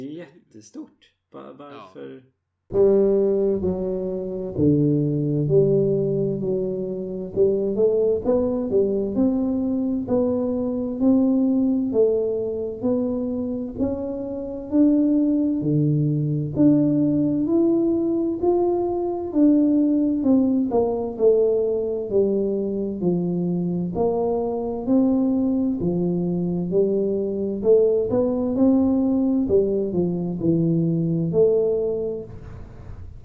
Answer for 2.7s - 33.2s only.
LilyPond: \new Staff \with { instrumentName = "tuba" } { \time 4/4 \tempo 4 = 65 g4 fis4 d4 g4 | fis4 g8 a8 b8 g8 c'4 | b4 c'4 a4 b4 | cis'4 d'4 d4 d'4 |
e'4 f'4 d'4 c'8 ais8 | a4 g4 f4 ais4 | c'4 f4 g4 a8 b8 | c'4 g8 f8 e4 a4 | }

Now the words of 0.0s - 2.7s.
är jättestort. Va- varför,